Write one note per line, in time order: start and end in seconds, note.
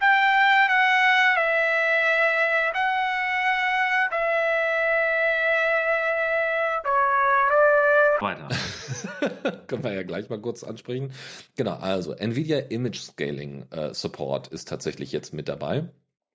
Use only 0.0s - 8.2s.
0.00 0.68 G5
0.68 1.36 F#5
1.36 2.72 E5
2.74 4.10 F#5
4.11 6.84 E5
6.84 7.50 C#5
7.50 8.18 D5